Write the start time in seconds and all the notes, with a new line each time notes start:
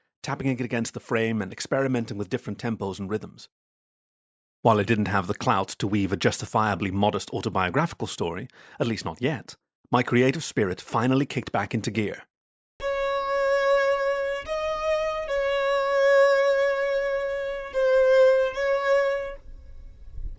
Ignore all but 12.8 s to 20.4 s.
12.80 C#5
14.45 D#5
15.27 C#5
17.73 C5
18.53 C#5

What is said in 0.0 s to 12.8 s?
tapping it against the frame and experimenting with different tempos and rhythms. While I didn't have the clout to weave a justifiably modest autobiographical story, at least not yet, my creative spirit finally kicked back into gear.